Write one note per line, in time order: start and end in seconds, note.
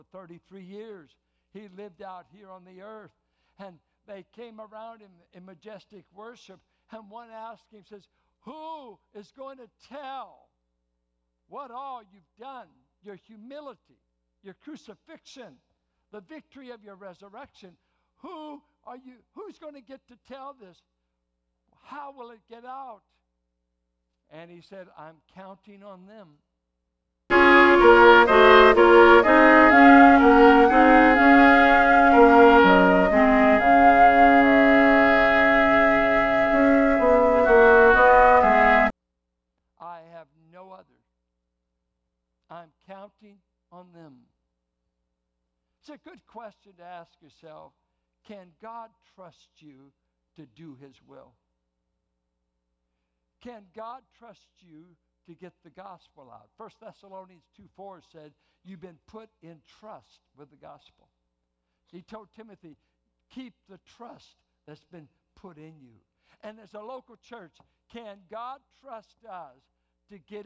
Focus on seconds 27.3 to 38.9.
27.30 27.76 C#4
27.30 28.26 F4
27.30 27.77 G#4
27.30 28.26 C#5
27.80 28.28 A#3
27.80 28.26 A#4
28.26 28.74 A3
28.26 28.73 F#4
28.26 28.74 C5
28.26 28.74 D#5
28.73 29.23 A#3
28.73 29.21 F4
28.73 29.23 A#4
28.73 29.22 C#5
29.22 29.71 C4
29.22 29.71 D#4
29.22 30.19 G#4
29.22 29.70 D#5
29.70 30.19 C#4
29.70 30.68 C#4
29.70 30.19 F5
30.19 30.70 A#3
30.19 30.67 A#4
30.19 31.15 F#5
30.68 31.18 C4
30.68 31.14 D#4
30.68 32.12 G#4
31.14 33.08 C#4
31.14 32.15 C#4
31.14 32.60 F5
32.12 32.63 A#3
32.12 33.08 A#4
32.63 33.10 F#3
32.63 33.59 D#5
33.10 33.58 G#3
33.10 33.60 C4
33.10 37.43 G#4
33.59 36.49 C#3
33.59 37.94 C#4
33.59 34.43 F5
34.43 37.93 E5
36.52 36.98 C#4
36.98 37.47 B3
37.43 37.94 A#3
37.43 38.40 F#4
37.93 38.42 B3
37.93 38.90 B3
37.93 38.41 D#5
38.41 38.90 G#3
38.41 38.89 G#4
38.41 38.89 E5